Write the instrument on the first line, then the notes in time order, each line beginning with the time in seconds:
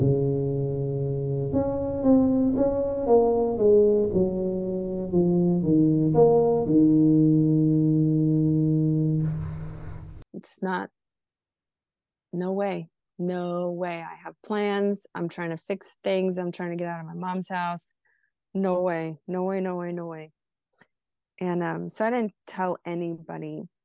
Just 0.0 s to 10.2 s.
tuba
0.00 C#3
1.52 C#4
2.03 C4
2.56 C#4
3.06 A#3
3.58 G#3
4.13 F#3
5.12 F3
5.62 D#3
6.14 A#3
6.65 D#3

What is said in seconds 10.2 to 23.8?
It's not no way. No way. I have plans. I'm trying to fix things. I'm trying to get out of my mom's house. No way. No way, no way, no way. And um, so I didn't tell anybody.